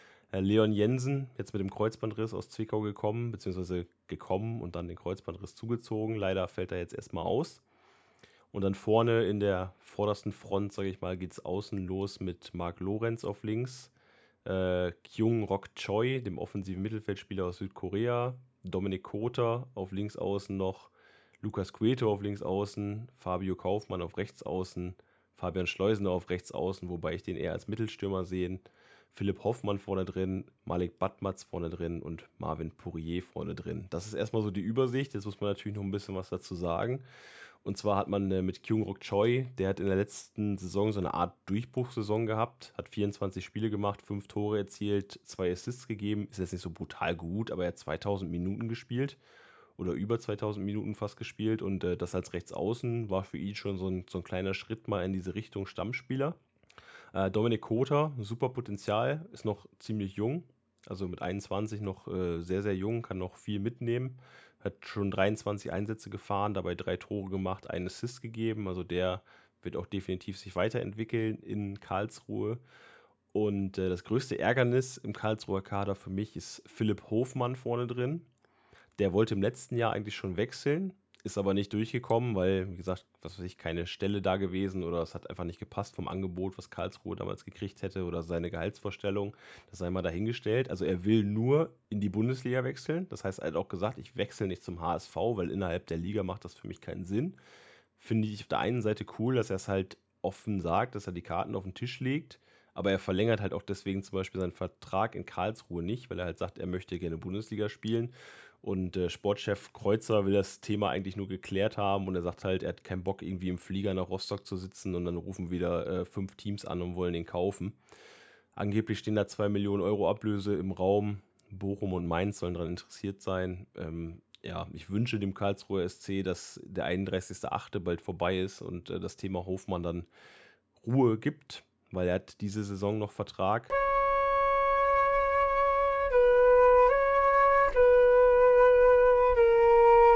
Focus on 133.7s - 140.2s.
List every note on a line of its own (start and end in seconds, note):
133.70 136.11 C#5
136.11 136.88 B4
136.88 137.70 C#5
137.74 139.35 B4
139.35 140.15 A#4